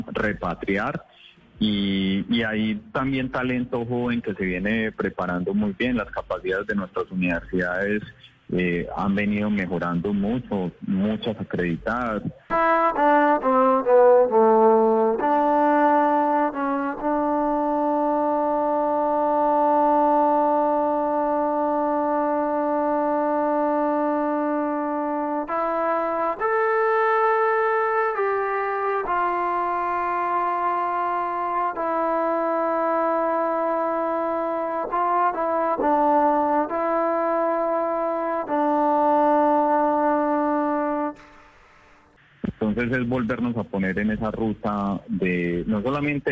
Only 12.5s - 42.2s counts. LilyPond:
\new Staff \with { instrumentName = "trombone" } { \time 4/4 \tempo 4 = 67 e'8 d'8 c'8 b8 a4 d'4~ | d'8 cis'8 d'2.~ | d'1~ | d'2~ d'8 e'4 a'8~ |
a'4. g'4 f'4.~ | f'4. e'2~ e'8~ | e'4 f'8 e'8 d'4 e'4~ | e'4 d'2. | }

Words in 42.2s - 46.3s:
Entonces es volvernos a poner en esa ruta de no solamente